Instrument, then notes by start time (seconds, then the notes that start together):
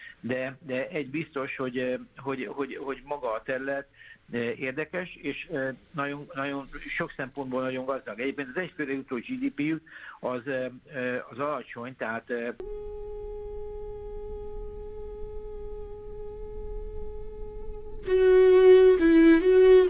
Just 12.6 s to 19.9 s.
viola
12.60 G#4
18.06 F#4
18.99 E4
19.41 F#4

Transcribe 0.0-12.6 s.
de, de egy biztos, hogy, hogy, hogy, hogy maga a terület érdekes, és nagyon, nagyon sok szempontból nagyon gazdag. Egyébként az egyfőre jutó GDP az, az alacsony, tehát